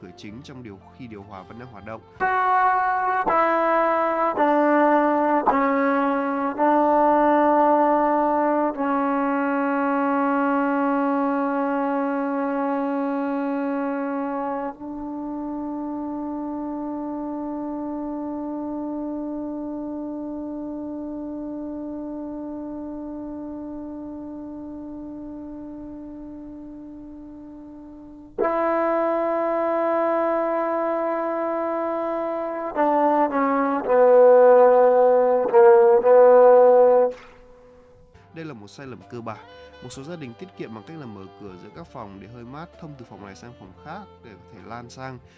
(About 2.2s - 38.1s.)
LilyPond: \new Staff \with { instrumentName = "trombone" } { \time 4/4 \tempo 4 = 55 fis'4 e'4 d'4 cis'4 | d'2 cis'2~ | cis'2.~ cis'8 d'8~ | d'1~ |
d'1~ | d'1 | e'1 | d'8 cis'8 b4. ais8 b4 | }